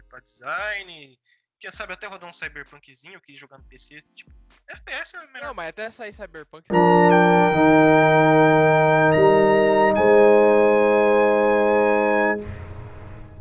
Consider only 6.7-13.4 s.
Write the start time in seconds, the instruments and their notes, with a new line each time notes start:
6.70 tuba F3, trombone D4, horn A#4, trumpet A#5
7.10 trumpet G5
7.50 tuba D#3, trombone D#4
9.12 tuba G3, trumpet A#5
9.95 tuba G#3, horn C5, trumpet G#5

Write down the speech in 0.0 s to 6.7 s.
pra design. Quem sabe até rodar um cyberpunkzinho, jogar no PC. Tipo, FPS é melhor. Não, mas até sair Cyberpunk